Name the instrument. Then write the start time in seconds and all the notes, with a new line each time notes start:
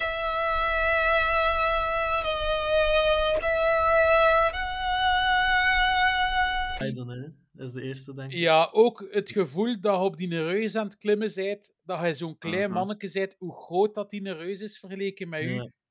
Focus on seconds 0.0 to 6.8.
violin
0.00 E5
2.24 D#5
3.42 E5
4.52 F#5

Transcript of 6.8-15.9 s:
Hè? Dat is de eerste, denk ik. Ja, ook het gevoel dat je op die reus aan het klimmen bent, dat je zo'n klein Mhm. manneke bent, hoe groot dat die reus is vergeleken met u,